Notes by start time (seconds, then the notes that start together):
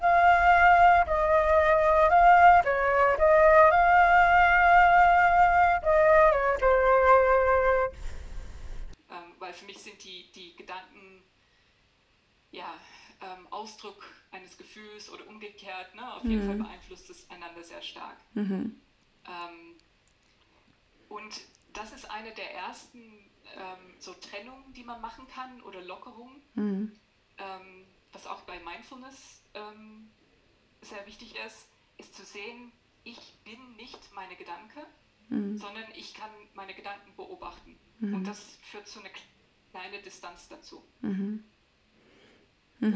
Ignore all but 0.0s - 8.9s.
0.00 F5
1.06 D#5
2.09 F5
2.64 C#5
3.18 D#5
3.70 F5
5.82 D#5
6.31 C#5
6.61 C5